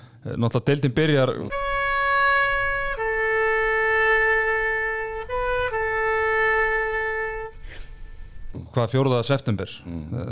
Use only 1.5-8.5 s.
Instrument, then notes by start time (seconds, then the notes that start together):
oboe
1.50 C#5
2.97 A4
5.28 B4
5.71 A4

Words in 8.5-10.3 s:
hvað fjóruða september mm.